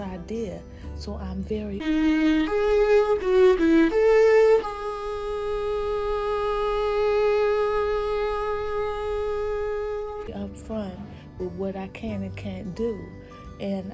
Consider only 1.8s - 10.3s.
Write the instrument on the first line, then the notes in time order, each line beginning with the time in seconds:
viola
1.80 D#4
2.47 G#4
3.21 F#4
3.58 E4
3.90 A4
4.61 G#4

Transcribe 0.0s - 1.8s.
idea. So I'm very